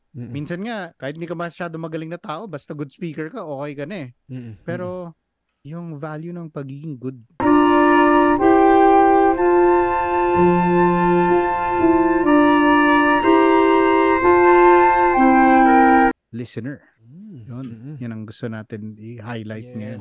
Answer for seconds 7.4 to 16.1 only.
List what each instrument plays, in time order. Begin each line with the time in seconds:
7.40 tuba D4, clarinet F4, trumpet D5, flute A#5
8.38 tuba E4, clarinet G4, trumpet C5, flute G5
9.36 tuba F4, clarinet F4, flute A5
10.35 tuba F3
11.29 tuba F4
11.79 tuba E4
12.22 tuba D4, trumpet D5, flute A#5
13.22 tuba E4, clarinet G4, trumpet C5
14.21 clarinet F4, tuba F4, flute A5
15.13 tuba C4, clarinet E4, flute G5
15.65 trumpet A#4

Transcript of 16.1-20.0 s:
listener, yun, yan ang gusto natin i-highlight ngayon.